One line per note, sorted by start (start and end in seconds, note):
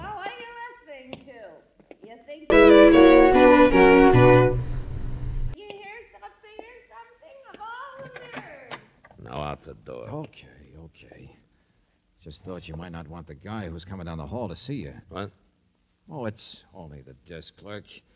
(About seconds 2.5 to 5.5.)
2.50 2.91 G#3
2.50 3.31 E4
2.50 2.91 B4
2.50 2.69 E5
2.69 2.89 D5
2.92 3.32 A#3
2.92 3.47 F#4
2.92 3.32 C#5
3.32 3.72 B3
3.32 3.70 D4
3.32 3.70 B4
3.47 3.68 B4
3.70 4.12 F#3
3.70 4.10 C#4
3.70 4.54 F#4
3.70 4.11 A#4
4.12 4.53 B2
4.12 4.52 D4
4.12 4.54 B4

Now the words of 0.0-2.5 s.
Well, what are you listening to? You think